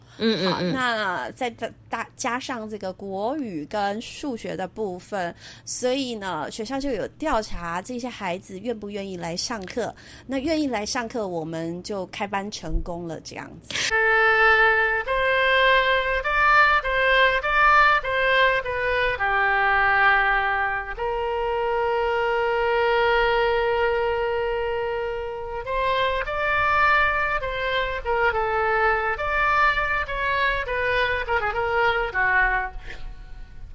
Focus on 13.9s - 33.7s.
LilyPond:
\new Staff \with { instrumentName = "oboe" } { \time 4/4 \tempo 4 = 102 a'2 c''2 | d''4 c''4 d''4 c''4 | b'4 g'2. | ais'1~ |
ais'1 | c''4 d''2 c''4 | ais'8 a'4. d''4. cis''8~ | cis''8 b'4 ais'16 gis'16 ais'4 fis'4 | }